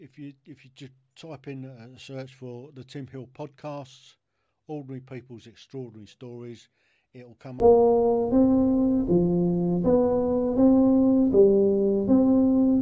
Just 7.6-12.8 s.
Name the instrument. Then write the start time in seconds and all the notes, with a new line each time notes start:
tuba
7.60 A#3
8.31 C4
9.08 F3
9.84 B3
10.56 C4
11.32 G3
12.07 C4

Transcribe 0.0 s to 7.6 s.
if you if you just type in a search for the Tim Heale podcasts, ordinary people's extraordinary stories, it'll come